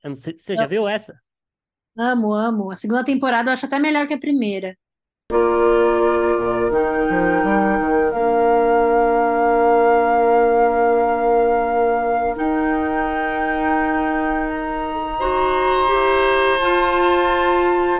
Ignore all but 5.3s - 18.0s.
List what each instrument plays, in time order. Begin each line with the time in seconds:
5.30 bassoon A#3, clarinet F4, oboe A#4, flute D5
6.36 bassoon A#2
6.69 bassoon D#3, clarinet D#4, flute G5
7.09 bassoon F3
7.43 bassoon G3
7.79 bassoon D#3
8.11 bassoon A#3, clarinet D4, flute F5
12.35 clarinet D#4, bassoon D#4, flute G5
14.49 flute A#5
15.19 clarinet F#4, oboe C5
15.87 bassoon E4, clarinet G4
16.59 bassoon F4, clarinet F4, flute A5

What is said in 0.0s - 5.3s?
Eu não sei, você já viu essa? Amo, amo. A segunda temporada eu acho até melhor que a primeira.